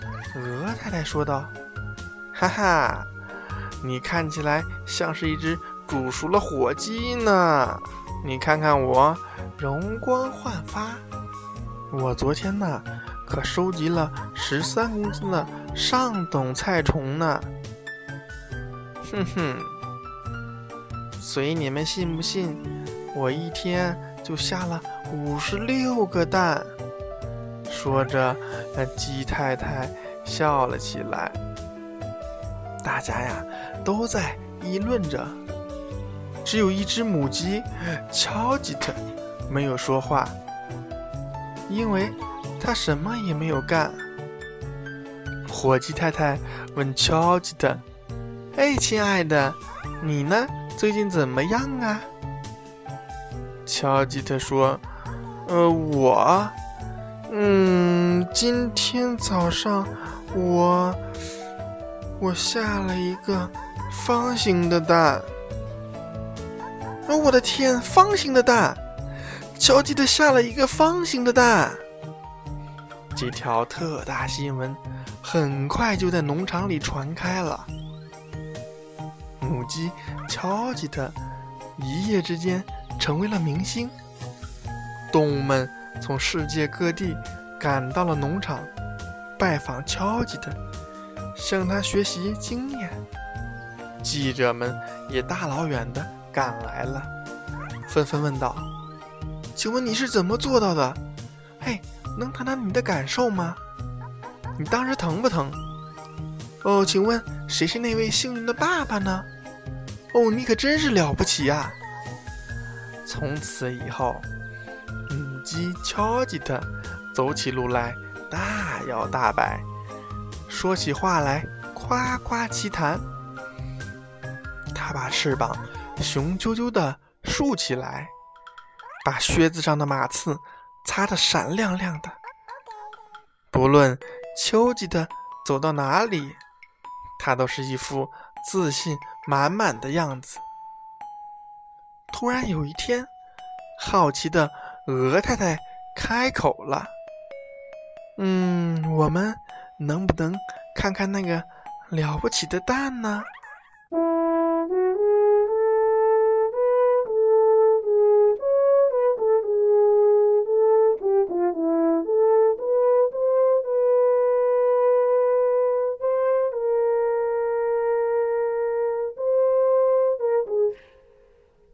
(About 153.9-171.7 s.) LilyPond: \new Staff \with { instrumentName = "horn" } { \time 4/4 \tempo 4 = 114 e'4. fis'8 gis'4 a'4~ | a'4 b'4 a'4. gis'8~ | gis'8 cis''4 b'8 a'8 gis'4.~ | gis'8 a'4 g'8 f'8 e'4 a'8~ |
a'8 b'4 c''4 b'4.~ | b'2. c''4 | ais'1~ | ais'4 c''2 ais'8 gis'8 | }